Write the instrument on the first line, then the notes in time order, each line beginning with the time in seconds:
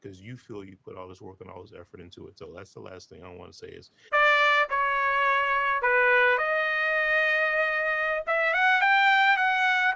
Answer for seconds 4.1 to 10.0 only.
trumpet
4.12 D5
4.69 C#5
5.81 B4
6.38 D#5
8.26 E5
8.53 F#5
8.81 G5
9.36 F#5